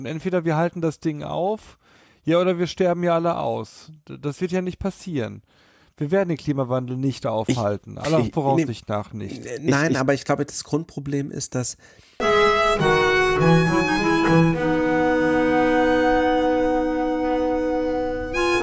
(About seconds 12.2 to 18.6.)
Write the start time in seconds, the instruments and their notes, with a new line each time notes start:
12.20 double bass G#3, clarinet G#4, trumpet B4, violin E5
12.79 double bass D#3, clarinet F#4, violin F#5
13.39 double bass E3, violin G#5
13.67 double bass F#3, clarinet E4
13.83 clarinet D#4
13.96 double bass G#3, clarinet E4
14.28 double bass E3
14.53 double bass B3, clarinet D#4, violin F#5
18.33 clarinet F4, violin G#5